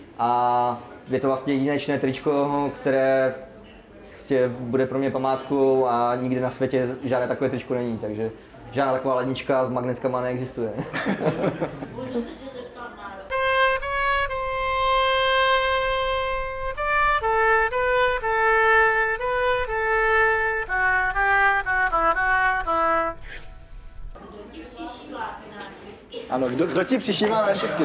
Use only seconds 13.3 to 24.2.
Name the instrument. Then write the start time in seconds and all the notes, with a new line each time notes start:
oboe
13.30 C5
13.81 C#5
14.28 C5
16.76 D5
17.21 A4
17.71 B4
18.22 A4
19.19 B4
19.67 A4
20.67 F#4
21.14 G4
21.65 F#4
21.90 E4
22.14 F#4
22.65 E4